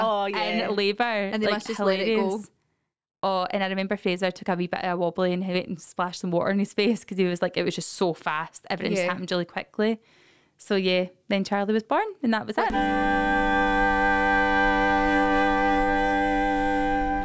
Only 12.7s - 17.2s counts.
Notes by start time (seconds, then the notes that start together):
12.70 G3 D4 B4 G5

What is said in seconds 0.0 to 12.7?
oh yeah. in labour. And they like, must just let it go. Oh, and I remember Fraser took a wee bit of a wobbly and he went and splashed some water in his face because he was like, it was just so fast. Everything just happened really quickly. So yeah, then Charlie was born and that was What it.